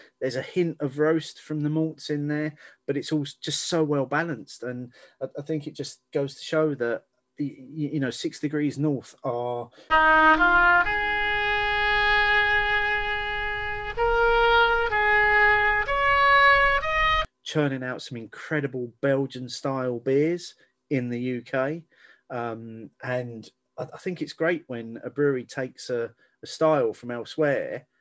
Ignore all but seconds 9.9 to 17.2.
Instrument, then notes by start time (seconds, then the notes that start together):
oboe
9.90 D#4
10.37 F4
10.84 G#4
13.97 A#4
14.90 G#4
15.87 C#5
16.81 D#5